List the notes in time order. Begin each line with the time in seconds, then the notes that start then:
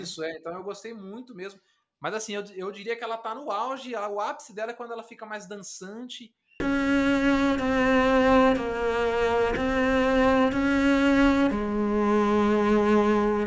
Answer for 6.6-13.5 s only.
6.60 C#4
7.58 C4
8.56 A#3
9.56 C4
10.52 C#4
11.50 G#3